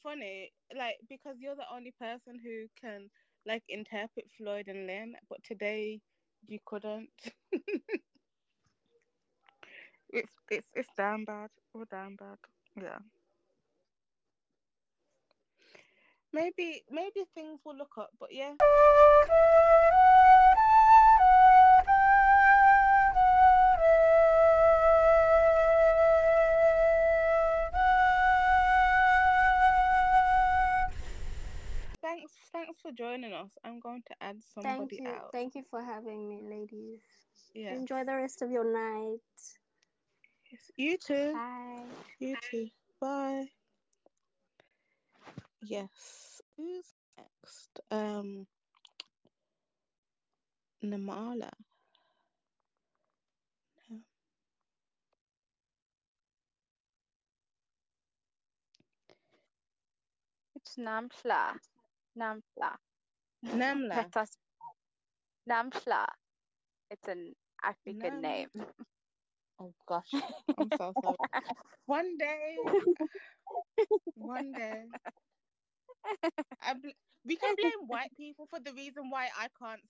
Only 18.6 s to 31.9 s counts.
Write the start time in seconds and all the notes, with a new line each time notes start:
18.60 D5
19.28 E5
19.90 F#5
20.55 A5
21.17 F#5
21.86 G5
23.12 F#5
23.76 E5
27.72 F#5